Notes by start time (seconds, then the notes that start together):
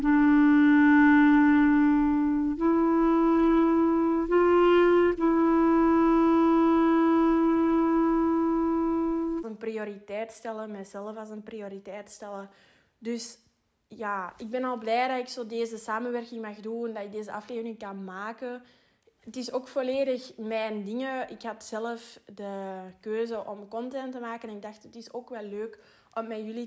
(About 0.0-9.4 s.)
0.00 D4
2.57 E4
4.28 F4
5.17 E4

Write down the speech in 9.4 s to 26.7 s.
een prioriteit stellen, mezelf als een prioriteit stellen. Dus ja, ik ben al blij dat ik zo deze samenwerking mag doen, dat ik deze aflevering kan maken. Het is ook volledig mijn dingen. Ik had zelf de keuze om content te maken en ik dacht het is ook wel leuk om met jullie